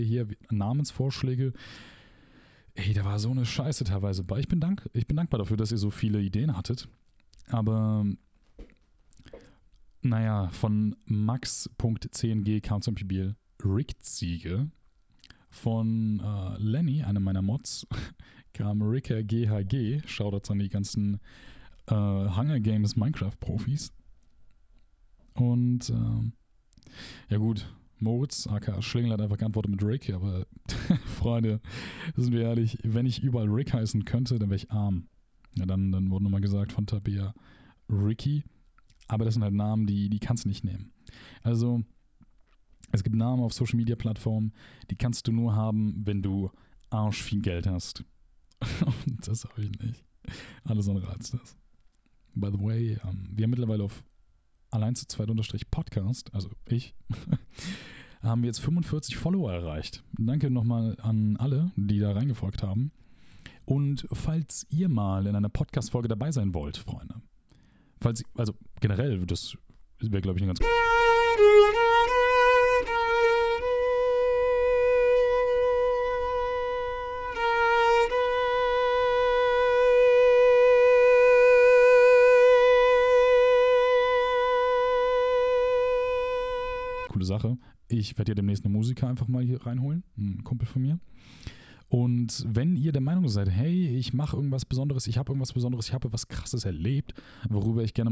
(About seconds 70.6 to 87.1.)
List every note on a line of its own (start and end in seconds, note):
70.61 71.36 A#4
71.36 71.73 G#4
71.73 72.07 A#4
72.07 72.82 B4
72.86 73.60 A#4
73.60 77.34 B4
77.34 78.09 A#4
78.10 87.07 B4